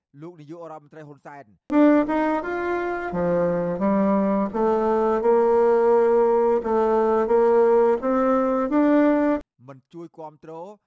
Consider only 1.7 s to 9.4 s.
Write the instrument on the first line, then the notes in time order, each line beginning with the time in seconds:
bassoon
1.70 D4
2.07 D#4
2.42 F4
3.12 F3
3.79 G3
4.53 A3
5.21 A#3
6.63 A3
7.27 A#3
8.01 C4
8.69 D4